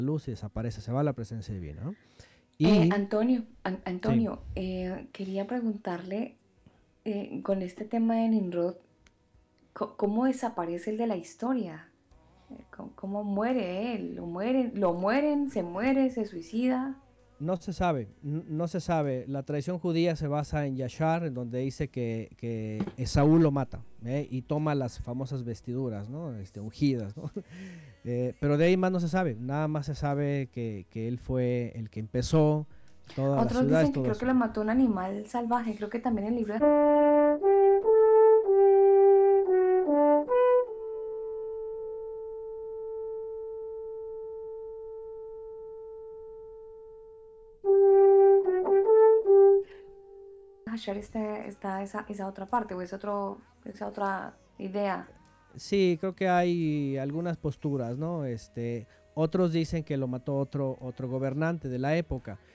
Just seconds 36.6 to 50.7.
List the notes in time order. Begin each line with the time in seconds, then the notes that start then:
36.60 D4
37.41 G4
37.84 A4
38.44 G4
39.45 F#4
39.86 D4
40.27 B4
40.66 A4
47.63 G4
48.45 F#4
48.66 G4
48.85 A4
49.25 G4